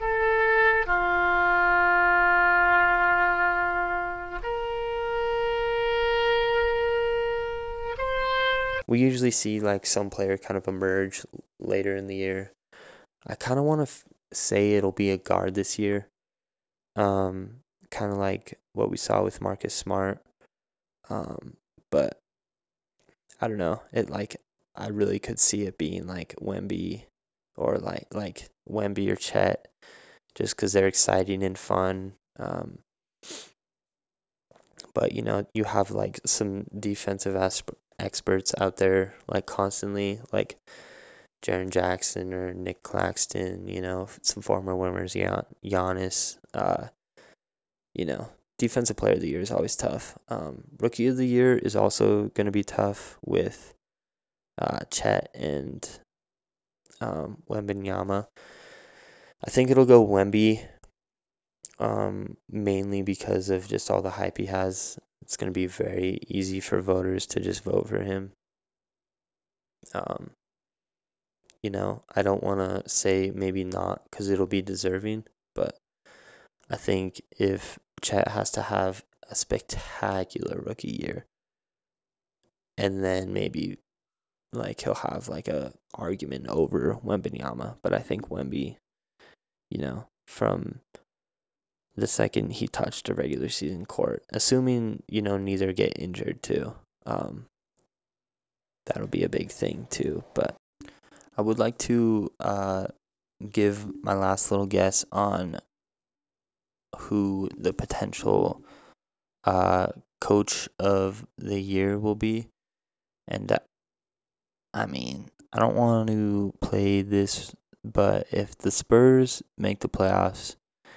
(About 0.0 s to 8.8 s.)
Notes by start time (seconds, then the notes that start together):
0.00 A4
0.86 F4
4.42 A#4
7.97 C5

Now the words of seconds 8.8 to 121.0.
We usually see like some player kind of emerge later in the year. I kind of want to f- say it'll be a guard this year. Um, kind of like what we saw with Marcus Smart. Um, but I don't know. It like I really could see it being like Wemby or like like Wemby or Chet, just because they're exciting and fun. Um, but you know you have like some defensive asp- experts out there like constantly like Jaren Jackson or Nick Claxton, you know, some former winners, Gian- Giannis, uh, you know, defensive player of the year is always tough. Um, rookie of the year is also going to be tough with uh, Chet and um, Wembanyama. I think it'll go Wemby um, mainly because of just all the hype he has. It's going to be very easy for voters to just vote for him. Um, you know, I don't want to say maybe not because it'll be deserving, but I think if Chet has to have a spectacular rookie year, and then maybe like he'll have like a argument over Wembanyama, but I think Wemby, you know, from the second he touched a regular season court, assuming you know neither get injured too. Um, that'll be a big thing too. But I would like to uh, give my last little guess on who the potential uh, coach of the year will be, and I mean I don't want to play this, but if the Spurs make the playoffs